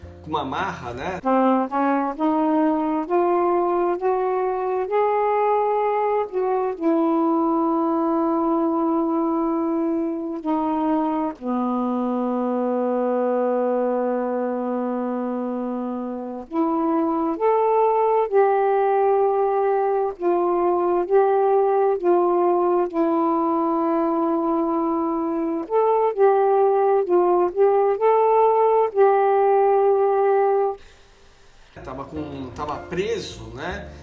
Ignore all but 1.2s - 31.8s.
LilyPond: \new Staff \with { instrumentName = "saxophone" } { \time 4/4 \tempo 4 = 65 c'8 cis'8 dis'4 f'4 fis'4 | gis'4. fis'8 e'2~ | e'2 dis'4 b4~ | b1~ |
b8 e'4 a'4 g'4.~ | g'8 f'4 g'4 f'4 e'8~ | e'2~ e'8 a'8 g'4 | f'8 g'8 a'4 g'2 | }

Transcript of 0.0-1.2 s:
com uma marra, né?